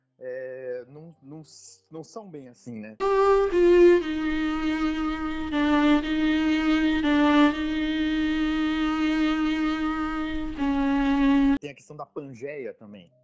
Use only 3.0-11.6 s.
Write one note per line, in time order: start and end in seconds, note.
3.00 3.49 G4
3.52 4.01 F4
4.01 5.52 D#4
5.52 6.02 D4
6.03 7.03 D#4
7.03 7.52 D4
7.52 10.55 D#4
10.58 11.57 C#4